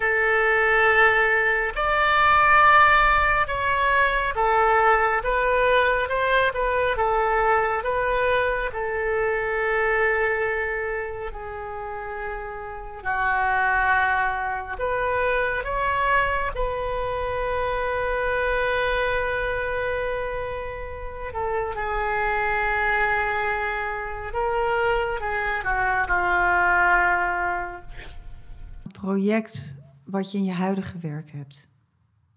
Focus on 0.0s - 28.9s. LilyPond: \new Staff \with { instrumentName = "oboe" } { \time 4/4 \tempo 4 = 69 a'2 d''2 | cis''4 a'4 b'4 c''8 b'8 | a'4 b'4 a'2~ | a'4 gis'2 fis'4~ |
fis'4 b'4 cis''4 b'4~ | b'1~ | b'8 a'8 gis'2. | ais'4 gis'8 fis'8 f'2 | }